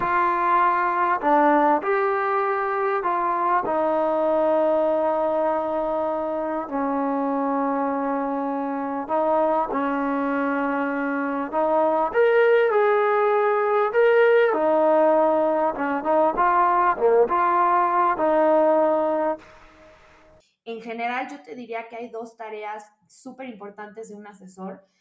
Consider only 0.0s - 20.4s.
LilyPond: \new Staff \with { instrumentName = "trombone" } { \time 4/4 \tempo 4 = 99 f'2 d'4 g'4~ | g'4 f'4 dis'2~ | dis'2. cis'4~ | cis'2. dis'4 |
cis'2. dis'4 | ais'4 gis'2 ais'4 | dis'2 cis'8 dis'8 f'4 | ais8 f'4. dis'2 | }